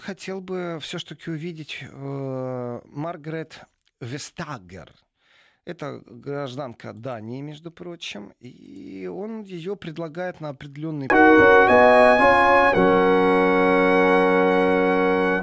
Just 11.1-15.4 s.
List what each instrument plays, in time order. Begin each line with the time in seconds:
11.10 tuba D#4, trombone F#4, horn A#4, trumpet F#5
11.39 tuba C#4
11.67 tuba B3, horn D#5, trumpet G#5
12.18 tuba C#4, trombone F4, horn C#5
12.73 tuba F#3, trombone C#4, horn A#4, trumpet F#5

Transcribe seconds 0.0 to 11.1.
хотел бы все-таки увидеть э, Маргарет Вестагер. Это гражданка Дании, между прочим, и он ее предлагает на определенный